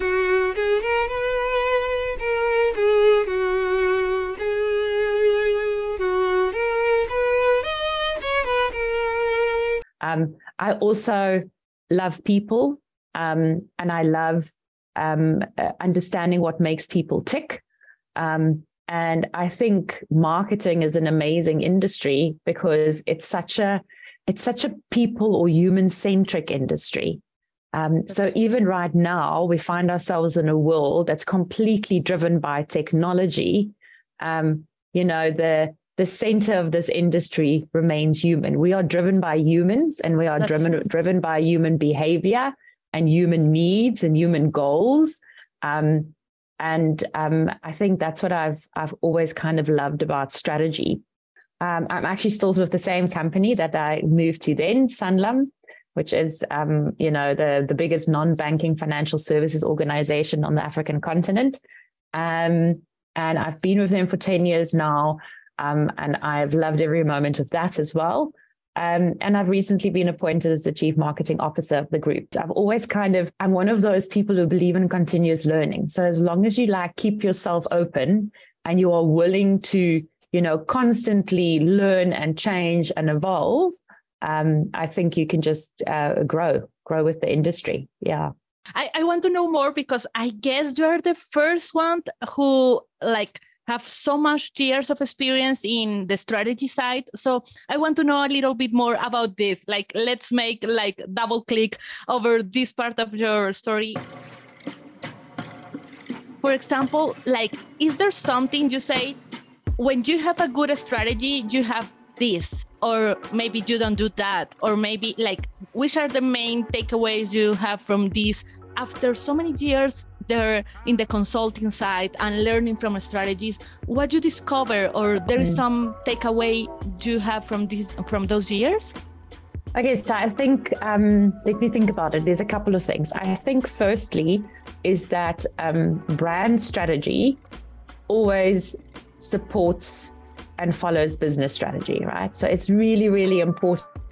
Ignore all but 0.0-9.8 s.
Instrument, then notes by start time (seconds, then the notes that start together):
violin
0.00 F#4
0.55 G#4
0.82 A#4
1.08 B4
2.19 A#4
2.75 G#4
3.26 F#4
4.38 G#4
5.98 F#4
6.52 A#4
7.09 B4
7.63 D#5
8.21 C#5
8.44 B4
8.72 A#4